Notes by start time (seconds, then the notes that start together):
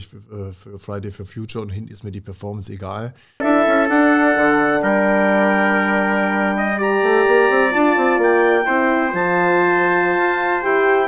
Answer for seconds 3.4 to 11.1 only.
3.40 D4 E4 A4 E5
3.66 C#4
3.88 D4 F#5
4.36 D3
4.82 G3 A#4 G5
6.57 D#5
6.76 G4 D5 A#5
7.02 A3
7.27 A#3
7.49 C4
7.70 D4 F4 A5
7.96 C4
8.18 A#3 G5
8.65 C4 E4 C5
9.11 F3 F4 A5
10.18 F4
10.62 E4 G4 G5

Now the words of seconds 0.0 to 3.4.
ich für, äh, für, Friday for Future und hinten ist mir die Performance egal.